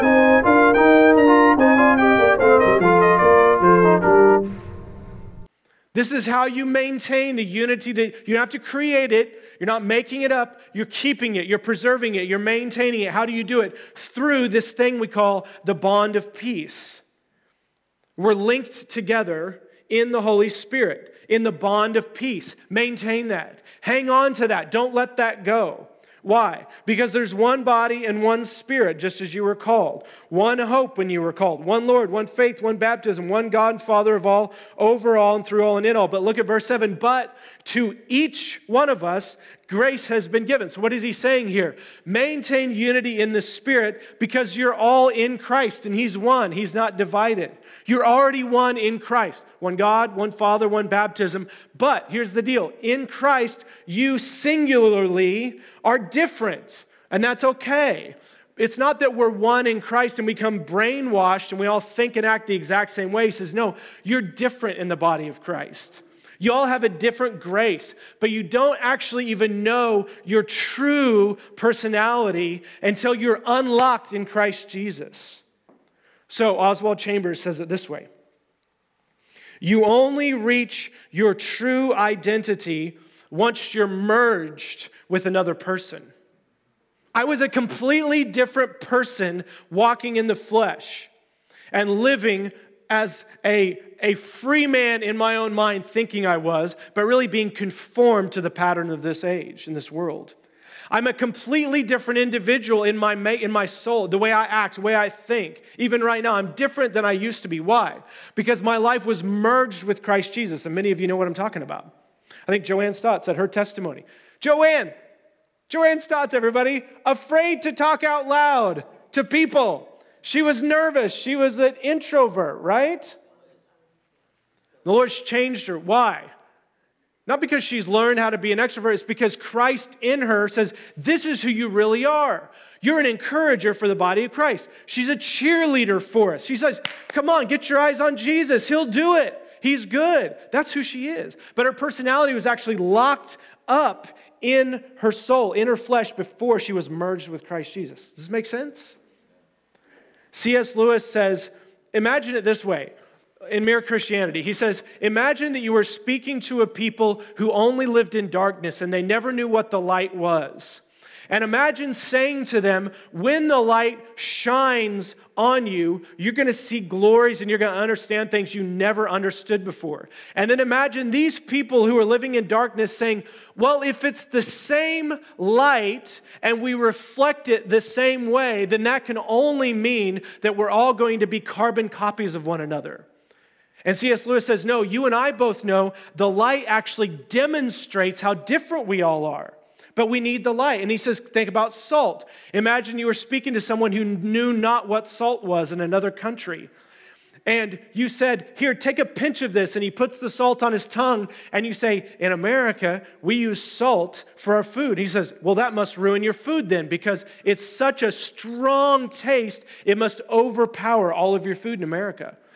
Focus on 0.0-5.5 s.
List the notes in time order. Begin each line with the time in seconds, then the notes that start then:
0.00 C4 D#4 C5 G#5
0.43 D4 F4 A#4 F5
0.73 D#4 G5
1.15 D4 A#5
1.27 F4
1.56 C4 D#4 C5 G#5
1.75 F4 D5
1.96 G4 D#5 G5
2.18 A#3 D5
2.37 A3 C4 C5 F5
2.58 A#4 D#5
2.65 G3
2.79 F3 F4 A4 F5
3.00 D#5
3.17 A#3 A#4 D5
3.60 F3 A4 C5
3.83 D#4
4.01 G3 D4 G4 A#4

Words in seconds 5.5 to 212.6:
This is how you maintain the unity that you have to create it. You're not making it up. You're keeping it. You're preserving it. You're maintaining it. How do you do it? Through this thing we call the bond of peace. We're linked together in the Holy Spirit. in the bond of peace. Maintain that. Hang on to that. Don't let that go. Why? Because there's one body and one spirit, just as you were called. One hope when you were called. One Lord, one faith, one baptism, one God and Father of all, over all and through all and in all. But look at verse 7. But to each one of us, grace has been given. So, what is he saying here? Maintain unity in the Spirit because you're all in Christ and He's one. He's not divided. You're already one in Christ one God, one Father, one baptism. But here's the deal in Christ, you singularly are different, and that's okay. It's not that we're one in Christ and we come brainwashed and we all think and act the exact same way. He says, no, you're different in the body of Christ. You all have a different grace, but you don't actually even know your true personality until you're unlocked in Christ Jesus. So Oswald Chambers says it this way You only reach your true identity once you're merged with another person. I was a completely different person walking in the flesh and living as a, a free man in my own mind, thinking I was, but really being conformed to the pattern of this age, in this world. I'm a completely different individual in my, in my soul, the way I act, the way I think. Even right now, I'm different than I used to be. Why? Because my life was merged with Christ Jesus, and many of you know what I'm talking about. I think Joanne Stott said her testimony. Joanne, Joanne Stott's everybody, afraid to talk out loud to people. She was nervous. She was an introvert, right? The Lord's changed her. Why? Not because she's learned how to be an extrovert, it's because Christ in her says, This is who you really are. You're an encourager for the body of Christ. She's a cheerleader for us. She says, Come on, get your eyes on Jesus. He'll do it. He's good. That's who she is. But her personality was actually locked up in her soul, in her flesh, before she was merged with Christ Jesus. Does this make sense? C.S. Lewis says, Imagine it this way in Mere Christianity. He says, Imagine that you were speaking to a people who only lived in darkness and they never knew what the light was. And imagine saying to them, when the light shines on you, you're going to see glories and you're going to understand things you never understood before. And then imagine these people who are living in darkness saying, well, if it's the same light and we reflect it the same way, then that can only mean that we're all going to be carbon copies of one another. And C.S. Lewis says, no, you and I both know the light actually demonstrates how different we all are. But we need the light. And he says, think about salt. Imagine you were speaking to someone who knew not what salt was in another country. And you said, Here, take a pinch of this. And he puts the salt on his tongue. And you say, In America, we use salt for our food. He says, Well, that must ruin your food then, because it's such a strong taste, it must overpower all of your food in America.